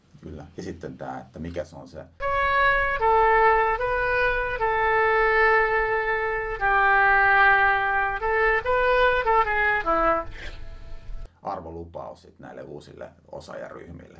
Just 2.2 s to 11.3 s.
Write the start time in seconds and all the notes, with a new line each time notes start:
2.20 C#5
3.00 A4
3.79 B4
4.59 A4
6.59 G4
8.20 A4
8.64 B4
9.24 A4
9.45 G#4
9.84 E4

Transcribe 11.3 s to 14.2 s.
arvolupaus sit näille uusille osaajaryhmille.